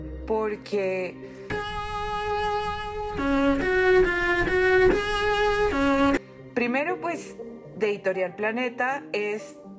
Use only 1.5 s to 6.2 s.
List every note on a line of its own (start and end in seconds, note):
1.50 3.18 G#4
3.18 3.60 C#4
3.61 4.04 F#4
4.04 4.47 F4
4.48 4.90 F#4
4.91 5.71 G#4
5.71 6.14 C#4